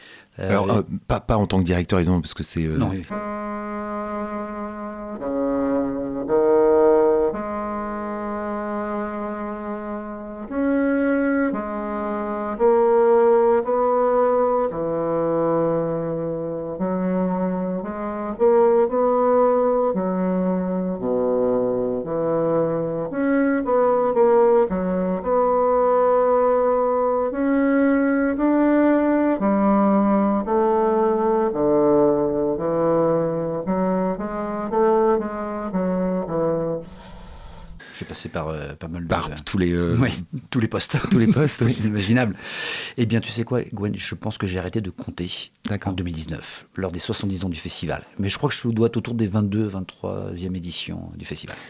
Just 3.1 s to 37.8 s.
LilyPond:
\new Staff \with { instrumentName = "bassoon" } { \time 4/4 \tempo 4 = 57 gis2 cis4 dis4 | gis2. cis'4 | gis4 ais4 b4 e4~ | e4 fis4 gis8 ais8 b4 |
fis4 b,4 e4 cis'8 b8 | ais8 fis8 b2 cis'4 | d'4 g4 a4 d4 | e4 fis8 gis8 a8 gis8 fis8 e8 | }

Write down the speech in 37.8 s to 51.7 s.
j'ai passé par euh, pas mal de... par tous les, euh, Oui, tous les postes. tous les postes. oui. C'est inimaginable. Eh bien, tu sais quoi, Gwen, je pense que j'ai arrêté de compter en 2019, lors des 70 ans du festival. Mais je crois que je dois être autour des 22, 23e éditions du festival.